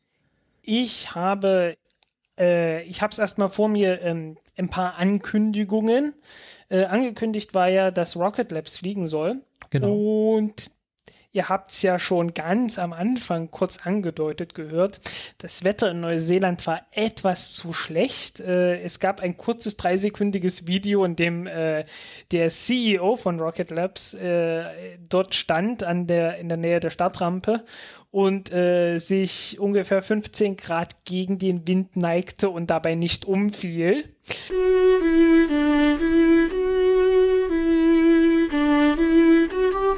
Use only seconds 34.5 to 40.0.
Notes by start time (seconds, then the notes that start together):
34.50 F#4
35.00 E4
35.49 D4
35.99 E4
36.50 F#4
37.49 E4
38.51 D4
38.97 E4
39.51 F#4
39.72 G4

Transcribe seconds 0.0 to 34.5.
Ich habe äh, ich habe es erstmal vor mir ähm, ein paar Ankündigungen. Äh, angekündigt war ja, dass Rocket Labs fliegen soll. Genau. Und ihr habt es ja schon ganz am Anfang kurz angedeutet gehört. Das Wetter in Neuseeland war etwas zu schlecht. Äh, es gab ein kurzes dreisekündiges Video, in dem äh, der CEO von Rocket Labs äh, dort stand an der, in der Nähe der Startrampe und äh, sich ungefähr 15 Grad gegen den Wind neigte und dabei nicht umfiel.